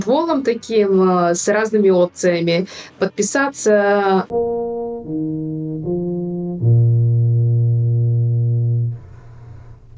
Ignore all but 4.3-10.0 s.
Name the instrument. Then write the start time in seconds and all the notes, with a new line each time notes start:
tuba
4.30 A#3
5.04 D#3
5.84 F3
6.60 A#2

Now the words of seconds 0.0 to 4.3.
wall таким э, с разными опциями. Подписаться,